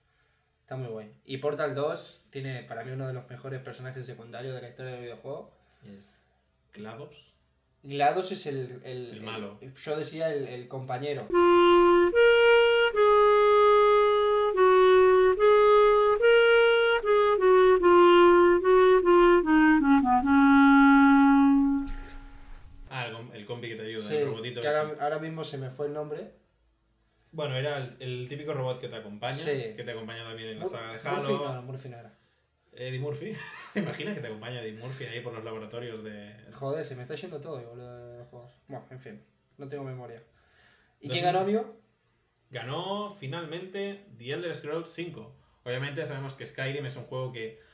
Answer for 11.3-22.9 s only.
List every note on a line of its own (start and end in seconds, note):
11.30 12.11 F4
12.12 12.93 A#4
12.93 14.53 G#4
14.53 15.34 F#4
15.36 16.17 G#4
16.19 17.00 A#4
17.02 17.37 G#4
17.37 17.78 F#4
17.79 18.60 F4
18.60 19.01 F#4
19.02 19.42 F4
19.42 19.80 D#4
19.80 20.00 C#4
20.01 20.22 B3
20.22 21.84 C#4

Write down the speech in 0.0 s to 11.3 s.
Está muy guay. Y Portal 2 tiene para mí uno de los mejores personajes secundarios de la historia del videojuego. Es GLaDOS. GLaDOS es el... El, El malo. yo decía el, el compañero.